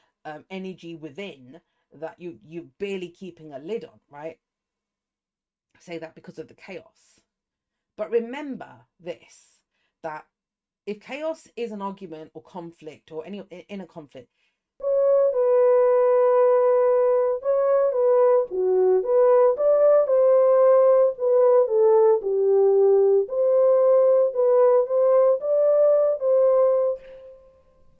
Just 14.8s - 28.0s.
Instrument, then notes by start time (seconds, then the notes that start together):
horn
14.80 C#5
15.33 B4
17.42 C#5
17.92 B4
18.51 F#4
19.03 B4
19.56 D5
20.07 C5
21.18 B4
21.67 A4
22.21 G4
23.28 C5
24.33 B4
24.86 C5
25.40 D5
26.19 C5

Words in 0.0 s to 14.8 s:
um, energy within that you you're barely keeping a lid on, right? I say that because of the chaos. But remember this that if chaos is an argument or conflict or any inner conflict,